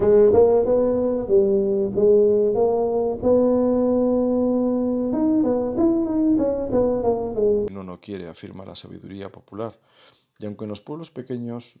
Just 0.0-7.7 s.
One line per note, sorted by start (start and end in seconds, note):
0.00 0.32 G#3
0.33 0.65 A#3
0.65 1.28 B3
1.28 1.91 G3
1.95 2.54 G#3
2.54 3.18 A#3
3.22 5.12 B3
5.12 5.43 D#4
5.43 5.75 B3
5.77 6.05 E4
6.05 6.37 D#4
6.38 6.70 C#4
6.71 7.03 B3
7.03 7.35 A#3
7.35 7.67 G#3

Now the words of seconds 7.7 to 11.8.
uno no quiere, afirma la sabiduría popular. Y aunque en los pueblos pequeños